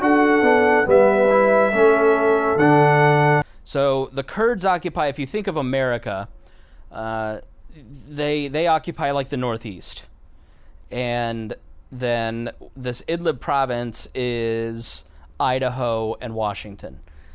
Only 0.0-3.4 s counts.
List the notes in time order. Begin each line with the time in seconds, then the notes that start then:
0.00 D4 F#4 A4 F#5
0.42 B3 D4
0.84 G3 B3 B4 E5
1.29 E4
1.71 A3 C#4 A4
2.55 D3 D4 F#5